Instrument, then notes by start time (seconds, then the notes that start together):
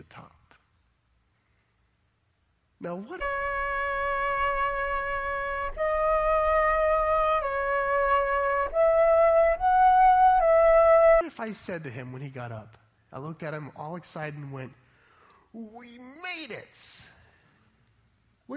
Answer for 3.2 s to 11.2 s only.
flute
3.20 C#5
5.76 D#5
7.41 C#5
8.72 E5
9.56 F#5
10.40 E5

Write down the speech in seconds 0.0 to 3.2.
the top. Now, what